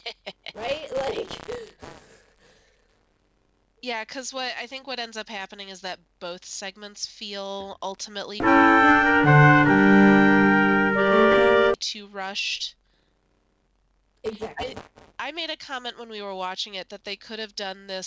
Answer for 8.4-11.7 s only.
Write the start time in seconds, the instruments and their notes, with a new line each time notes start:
8.40 double bass C#4, clarinet E4 G5, trumpet A4
8.81 clarinet D4, double bass D4
9.04 trumpet A#4
9.23 double bass D3, trumpet C5, clarinet F#5
9.65 double bass G3, trumpet A#4, clarinet G5
10.94 clarinet G4 D5
11.10 double bass A3
11.33 double bass A#3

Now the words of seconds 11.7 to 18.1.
too rushed. exactly. I made a comment when we were watching it that they could have done this